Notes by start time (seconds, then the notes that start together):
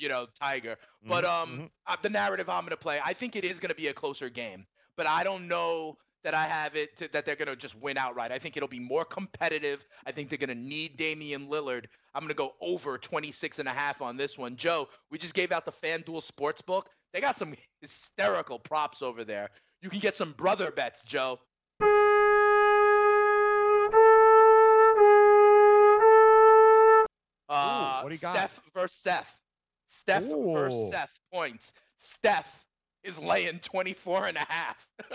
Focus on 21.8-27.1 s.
21.80 G#4
23.92 A4
24.96 G#4
26.00 A4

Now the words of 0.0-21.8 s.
you know, Tiger. But um, mhm. uh, the narrative I'm going to play, I think it is going to be a closer game. But I don't know that I have it to, that they're going to just win outright. I think it'll be more competitive. I think they're going to need Damian Lillard. I'm going to go over 26 and a half on this one. Joe, we just gave out the FanDuel Sportsbook. They got some hysterical props over there. You can get some brother bets, Joe.